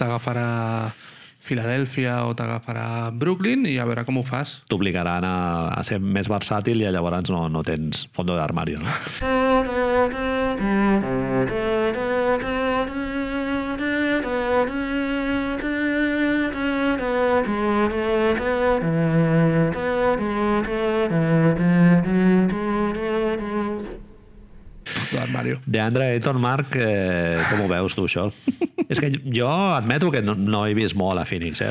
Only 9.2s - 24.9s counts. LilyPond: \new Staff \with { instrumentName = "cello" } { \time 4/4 \tempo 4 = 131 c'4 b4 c'4 g4 | c4 a4 b4 c'4 | cis'2 d'4 b4 | cis'2 d'2 |
cis'4 b4 gis4 a4 | b4 e2 b4 | gis4 a4 e4 f4 | fis4 gis4 a4 gis4 | }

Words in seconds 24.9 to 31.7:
L'armario. DeAndre Ayton, Marc, eh, com ho veus tu, això? és que jo admeto que no, no he vist molt a Phoenix, eh?